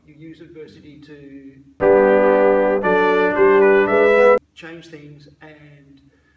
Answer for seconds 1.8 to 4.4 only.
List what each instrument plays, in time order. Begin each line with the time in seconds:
1.80 tuba G3, trombone B3, horn D4, trumpet G4
2.81 tuba F#3, trombone D4, horn A4, trumpet D5
3.35 tuba G3, horn G4, trumpet C5
3.60 trumpet B4
3.86 tuba G#3, horn B4, trumpet E5
4.16 trombone B3